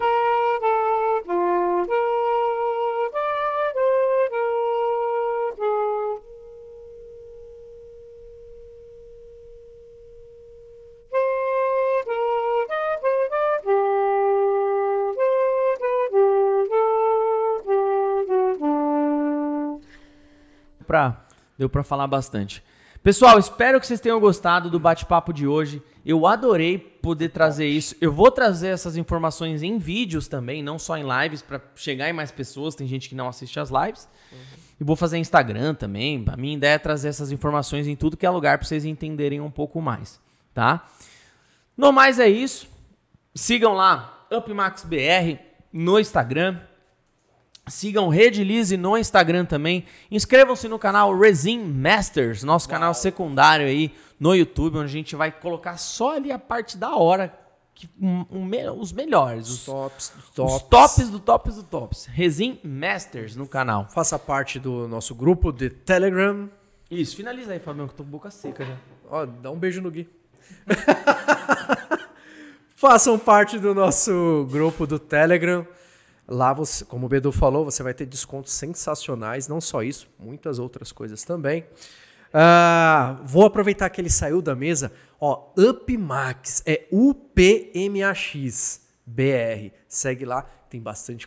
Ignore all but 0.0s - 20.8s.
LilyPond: \new Staff \with { instrumentName = "saxophone" } { \time 4/4 \tempo 4 = 97 ais'4 a'4 f'4 ais'4~ | ais'4 d''4 c''4 ais'4~ | ais'4 gis'4 ais'2~ | ais'1~ |
ais'2 c''4. ais'8~ | ais'8 dis''8 c''8 d''8 g'2~ | g'8 c''4 b'8 g'4 a'4~ | a'8 g'4 fis'8 d'2 | }